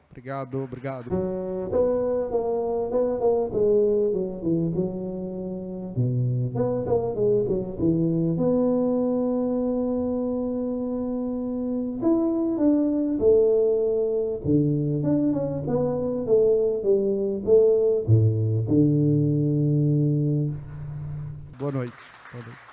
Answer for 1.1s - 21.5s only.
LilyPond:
\new Staff \with { instrumentName = "tuba" } { \time 4/4 \tempo 4 = 99 fis4 b4 ais4 b8 ais8 | gis4 fis8 e8 fis2 | b,4 b8 ais8 gis8 fis8 e4 | b1~ |
b2 e'4 d'4 | a2 d4 d'8 cis'8 | b4 a4 g4 a4 | a,4 d2. | }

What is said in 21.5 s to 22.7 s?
Boa noite. Boa noite.